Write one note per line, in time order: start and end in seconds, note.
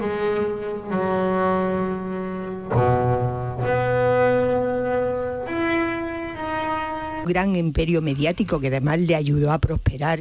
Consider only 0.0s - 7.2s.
0.00 0.90 G#3
0.90 2.72 F#3
2.74 3.64 B2
3.64 5.46 B3
5.47 6.35 E4
6.35 7.25 D#4